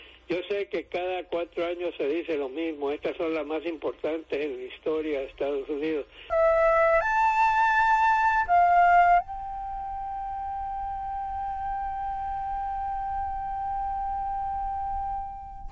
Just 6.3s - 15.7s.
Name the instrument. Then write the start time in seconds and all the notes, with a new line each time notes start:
flute
6.30 E5
7.00 A5
8.47 F5
9.18 G5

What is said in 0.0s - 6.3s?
Yo sé que cada cuatro años se dice lo mismo, estas son las más importantes en la historia de Estados Unidos,